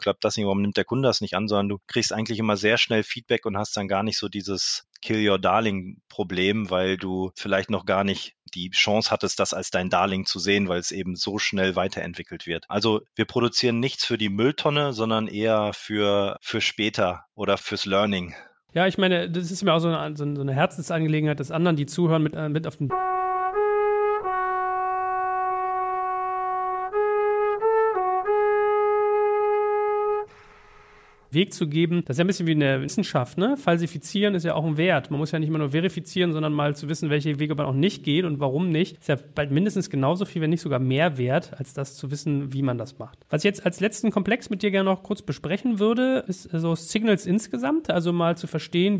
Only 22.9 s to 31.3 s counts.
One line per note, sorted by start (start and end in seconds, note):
22.90 23.53 F#4
23.53 24.20 G#4
24.23 26.91 F#4
26.91 27.59 G#4
27.60 27.94 A4
27.94 28.25 F#4
28.25 30.27 G#4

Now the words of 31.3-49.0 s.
Weg zu geben. Das ist ja ein bisschen wie in der Wissenschaft, ne? Falsifizieren ist ja auch ein Wert. Man muss ja nicht immer nur verifizieren, sondern mal zu wissen, welche Wege man auch nicht geht und warum nicht. Ist ja bald mindestens genauso viel, wenn nicht sogar mehr wert, als das zu wissen, wie man das macht. Was ich jetzt als letzten Komplex mit dir gerne noch kurz besprechen würde, ist so Signals insgesamt, also mal zu verstehen,